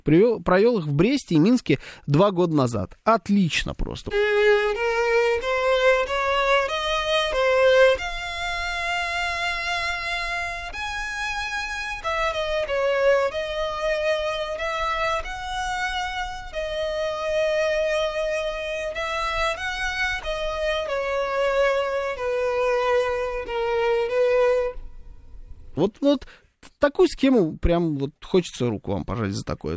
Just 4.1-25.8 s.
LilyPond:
\new Staff \with { instrumentName = "violin" } { \time 4/4 \tempo 4 = 93 gis'4 ais'4 c''4 cis''4 | dis''4 c''4 f''2~ | f''2~ f''16 gis''4.~ gis''16~ | gis''16 e''8 dis''8 cis''4 dis''4.~ dis''16~ |
dis''16 e''4 fis''2 dis''8.~ | dis''2. e''4 | fis''4 dis''4 cis''2 | b'2 ais'4 b'4 | }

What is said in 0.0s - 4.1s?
Привел, провел их в Бресте и Минске два года назад. Отлично просто.